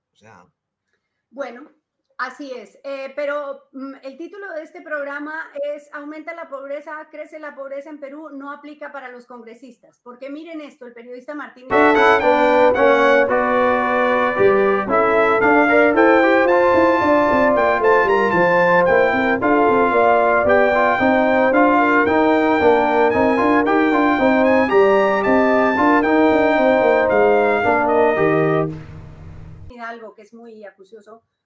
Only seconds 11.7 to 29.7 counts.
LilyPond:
<<
  \new Staff \with { instrumentName = "trumpet" } { \time 4/4 \tempo 4 = 113 e''8 fis''8 g''4 fis''4 d''4~ | d''2 e''4 f''4 | g''4 a''2 g''8 a''8 | ais''8 a''4 g''4 f''4.~ |
f''8 g''2 f''4 g''8~ | g''4. gis''4 g''4. | gis''8 ais''4 a''4. g''4~ | g''4 f''4. dis''4. | }
  \new Staff \with { instrumentName = "horn" } { \time 4/4 a'4 b'4 cis''4 b'4~ | b'2 a'4. d''8 | c''2 d''4. c''8 | ais'8 c''4. ais'8 a'4 d''8~ |
d''4. c''4. ais'4~ | ais'2.~ ais'8 c''8~ | c''8 d''4 dis''4 ais'4. | c''2 ais'2 | }
  \new Staff \with { instrumentName = "trombone" } { \time 4/4 fis'8 e'8 d'4 cis'4 fis'4~ | fis'4 g'4 e'4 d'8 ais'8 | a'8 g'8 f'2.~ | f'4. e'4 f'4.~ |
f'8 g'8 f'8 dis'4 f'4 dis'8~ | dis'8 d'4 dis'8 f'8 g'8 f'8 dis'8~ | dis'8 g'2 f'8 dis'4~ | dis'2 d'4 g'4 | }
  \new Staff \with { instrumentName = "tuba" } { \time 4/4 d'8 cis'8 b4 ais4 b4~ | b4 g4 cis'4 d'4 | e'4 f'8 e'8 d'8 c'8 ais8 a8 | g8 f4 ais8 c'8 d'8 c'8 ais8~ |
ais8 b4 c'4 d'4 dis'8~ | dis'8 ais4 c'8 d'8 dis'8 d'8 c'8~ | c'8 g4 c'4 d'8 dis'8 d'8 | c'8 ais8 gis4 ais4 dis4 | }
>>